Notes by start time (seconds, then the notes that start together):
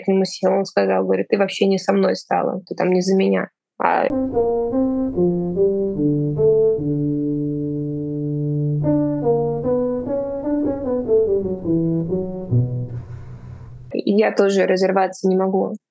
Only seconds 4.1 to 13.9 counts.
4.10 C4
4.33 A#3
4.71 C4
5.15 F3
5.55 G3
5.95 D3
6.36 A3
6.77 D3
8.83 D4
9.22 A#3
9.63 B3
10.06 C#4
10.43 D4
10.65 C#4
10.84 B3
11.07 A3
11.26 G3
11.42 F#3
11.64 E3
12.09 F#3
12.50 B2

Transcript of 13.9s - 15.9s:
я тоже разорваться не могу.